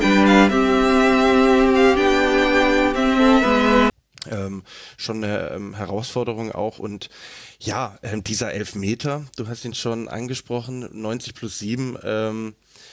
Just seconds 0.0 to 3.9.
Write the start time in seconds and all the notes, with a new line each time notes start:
0.00 G3 D4 B4 G5
0.26 F5
0.48 C4 G4 E5
1.75 F5
1.95 B3 D4 G5
2.94 C4 E5
3.17 A4
3.41 G#3 B3 B4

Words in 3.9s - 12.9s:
ähm, schon eine ähm, Herausforderung auch. Und ja, ähm, dieser Elfmeter, du hast ihn schon angesprochen, 90 plus 7, ähm,